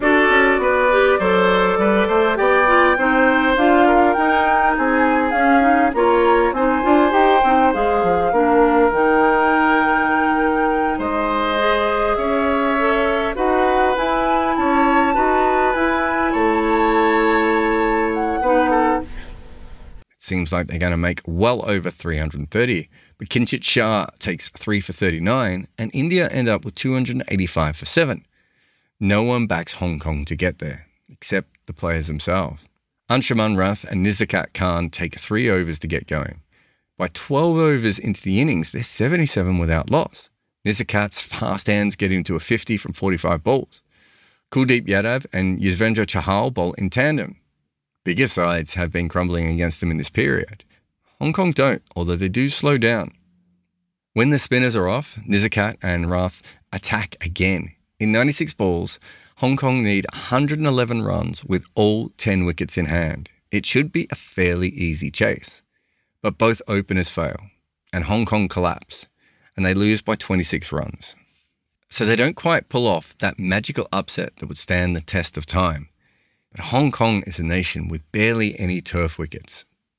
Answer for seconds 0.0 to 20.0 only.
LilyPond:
<<
  \new Staff \with { instrumentName = "flute" } { \time 4/4 \tempo 4 = 101 d''1 | g''2 f''4 g''4 | gis''4 f''4 ais''4 gis''4 | g''4 f''2 g''4~ |
g''2~ g''8 dis''4.~ | dis''8 e''2 fis''4 gis''8~ | gis''8 a''2 gis''4 a''8~ | a''2~ a''8 fis''4. | }
  \new Staff \with { instrumentName = "oboe" } { \time 4/4 a'4 b'4 c''4 b'8 c''8 | d''4 c''4. ais'4. | gis'2 cis''4 c''4~ | c''2 ais'2~ |
ais'2~ ais'8 c''4.~ | c''8 cis''2 b'4.~ | b'8 cis''4 b'2 cis''8~ | cis''2. b'8 a'8 | }
  \new Staff \with { instrumentName = "clarinet" } { \time 4/4 fis'4. g'8 a'2 | g'8 f'8 dis'4 f'4 dis'4~ | dis'4 cis'8 dis'8 f'4 dis'8 f'8 | g'8 dis'8 gis'4 d'4 dis'4~ |
dis'2.~ dis'8 gis'8~ | gis'4. a'4 fis'4 e'8~ | e'4. fis'4 e'4.~ | e'2. dis'4 | }
  \new Staff \with { instrumentName = "bassoon" } { \time 4/4 d'8 cis'8 b4 fis4 g8 a8 | b4 c'4 d'4 dis'4 | c'4 cis'4 ais4 c'8 d'8 | dis'8 c'8 gis8 f8 ais4 dis4~ |
dis2~ dis8 gis4.~ | gis8 cis'2 dis'4 e'8~ | e'8 cis'4 dis'4 e'4 a8~ | a2. b4 | }
>>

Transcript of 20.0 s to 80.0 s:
It seems like they're going to make well over 330. But Kinchit Shah takes 3 for 39, and India end up with 285 for 7. No one backs Hong Kong to get there, except the players themselves. Anshuman Rath and Nizakat Khan take three overs to get going. By 12 overs into the innings, they're 77 without loss. Nizakat's fast hands get him to a 50 from 45 balls. Kuldeep Yadav and Yuzvendra Chahal bowl in tandem. Bigger sides have been crumbling against them in this period. Hong Kong don't, although they do slow down. When the spinners are off, Nizakat and Rath attack again. In 96 balls, Hong Kong need 111 runs with all 10 wickets in hand. It should be a fairly easy chase. But both openers fail, and Hong Kong collapse. and they lose by 26 runs. So they don't quite pull off that magical upset that would stand the test of time. But Hong Kong is a nation with barely any turf wickets,